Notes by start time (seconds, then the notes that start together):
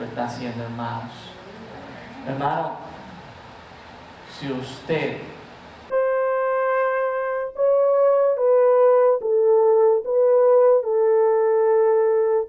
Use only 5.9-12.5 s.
5.90 C5
7.55 C#5
8.37 B4
9.21 A4
10.04 B4
10.83 A4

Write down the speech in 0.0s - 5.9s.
lo está haciendo, hermanos. Hermano, si usted